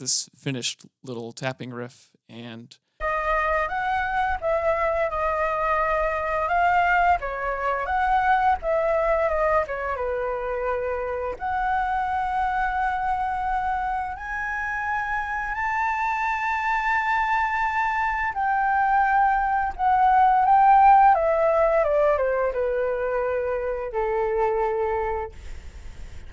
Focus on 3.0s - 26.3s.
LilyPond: \new Staff \with { instrumentName = "flute" } { \time 4/4 \tempo 4 = 86 dis''4 fis''4 e''4 dis''4~ | dis''4 f''4 cis''4 fis''4 | e''4 dis''8 cis''8 b'2 | fis''1 |
gis''2 a''2~ | a''2 g''2 | fis''4 g''4 e''4 d''8 c''8 | b'2 a'2 | }